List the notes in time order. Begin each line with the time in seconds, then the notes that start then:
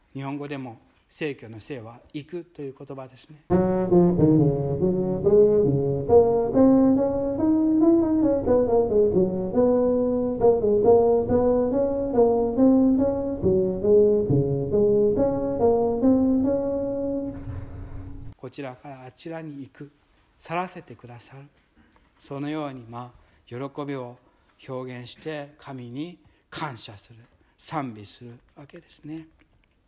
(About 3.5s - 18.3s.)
3.50 F#3
3.90 F3
4.18 D#3
4.38 C#3
4.80 F#3
5.24 G#3
5.64 C#3
6.08 A#3
6.54 C4
6.96 C#4
7.38 D#4
7.80 E4
8.01 D#4
8.22 C#4
8.46 B3
8.67 A#3
8.89 G#3
9.14 F#3
9.53 B3
10.40 A#3
10.60 G#3
10.84 A#3
11.28 B3
11.71 C#4
12.13 A#3
12.56 C4
12.98 C#4
13.42 F#3
13.82 G#3
14.29 C#3
14.71 G#3
15.16 C#4
15.59 A#3
16.01 C4
16.43 C#4